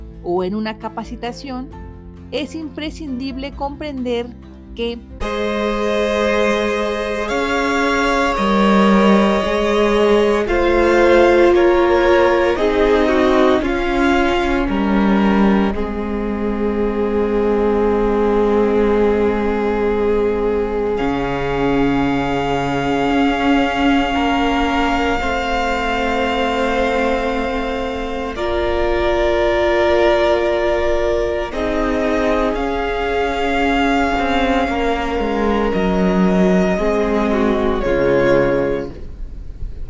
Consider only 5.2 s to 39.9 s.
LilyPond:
<<
  \new Staff \with { instrumentName = "violin" } { \time 4/4 \tempo 4 = 57 dis''2 f''4 dis''4~ | dis''4 f''4 cis''4 dis''4 | f''4 dis''2.~ | dis''2. f''4~ |
f''1~ | f''2 d''2~ | d''4 dis''4 f''2~ | f''4 dis''2 cis''4 | }
  \new Staff \with { instrumentName = "violin" } { \time 4/4 c''2 cis''2~ | cis''4 c''4 ais'4 gis'8 fis'8 | f'4 ais'4 gis'2~ | gis'1~ |
gis'2 ais'4 c''4~ | c''2 ais'2~ | ais'4 gis'2. | ais'2 gis'8 fis'8 f'4 | }
  \new Staff \with { instrumentName = "viola" } { \time 4/4 gis'2. ais'4 | gis'4 f'2 dis'4 | cis'2 c'2~ | c'2. cis'4~ |
cis'2. c'4~ | c'2 f'2~ | f'4 dis'4 cis'2~ | cis'2 c'4 gis4 | }
  \new Staff \with { instrumentName = "cello" } { \time 4/4 gis2 cis'4 g4 | gis4 a4 ais4 c'4 | cis'4 g4 gis2~ | gis2. cis4~ |
cis4 cis'4 ais4 a4~ | a2 ais2~ | ais4 c'4 cis'4. c'8 | ais8 gis8 fis4 gis4 cis4 | }
>>